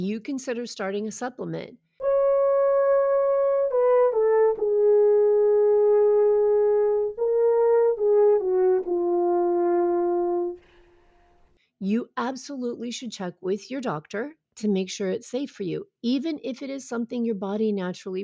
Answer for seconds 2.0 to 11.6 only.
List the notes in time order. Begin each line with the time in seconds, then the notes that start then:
2.00 C#5
3.71 B4
4.12 A4
4.58 G#4
7.17 A#4
7.97 G#4
8.39 F#4
8.86 F4